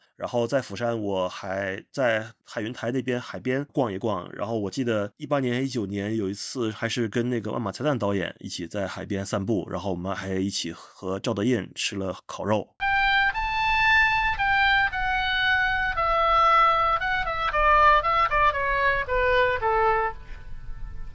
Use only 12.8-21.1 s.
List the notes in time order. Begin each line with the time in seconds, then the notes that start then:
12.80 G5
13.34 A5
14.38 G5
14.92 F#5
15.96 E5
17.00 F#5
17.25 E5
17.52 D5
18.02 E5
18.29 D5
18.52 C#5
19.07 B4
19.61 A4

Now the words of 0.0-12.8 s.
然后在釜山，我还在海云台那边海边逛一逛。然后我记得一八年、一九年有一次，还是跟那个万马才旦导演一起在海边散步。然后我们还一起和赵德胤吃了烤肉。